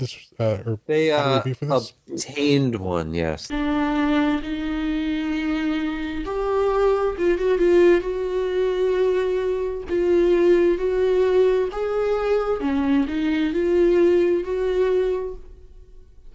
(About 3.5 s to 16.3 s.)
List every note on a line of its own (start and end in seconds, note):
3.50 4.41 D4
4.42 6.24 D#4
6.25 7.16 G4
7.18 7.38 F4
7.38 7.58 F#4
7.58 8.01 F4
8.01 9.83 F#4
9.89 10.77 F4
10.77 11.68 F#4
11.71 12.60 G#4
12.60 13.06 C#4
13.07 13.53 D#4
13.53 14.43 F4
14.43 15.34 F#4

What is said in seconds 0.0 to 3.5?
this uh, or they uh, review for this? obtained one. Yes,